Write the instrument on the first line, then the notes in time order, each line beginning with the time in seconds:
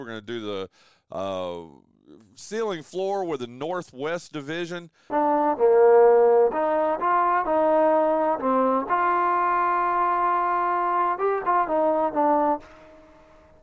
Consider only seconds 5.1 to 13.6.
trombone
5.10 D4
5.57 A#3
6.52 D#4
7.00 F4
7.45 D#4
8.39 C4
8.88 F4
11.18 G4
11.45 F4
11.67 D#4
12.12 D4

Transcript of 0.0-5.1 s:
We're going to do the uh, ceiling floor with the Northwest Division,